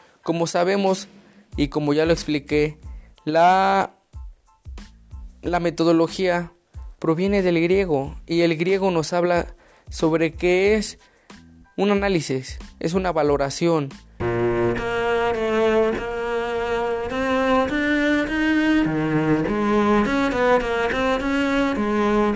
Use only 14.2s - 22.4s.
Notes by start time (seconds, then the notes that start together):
14.20 A#2
14.77 A#3
15.34 A3
15.97 A#3
17.10 C4
17.69 D4
18.27 D#4
18.85 D#3
19.47 G#3
20.05 C#4
20.31 B3
20.60 A#3
20.91 C4
21.20 C#4
21.76 G#3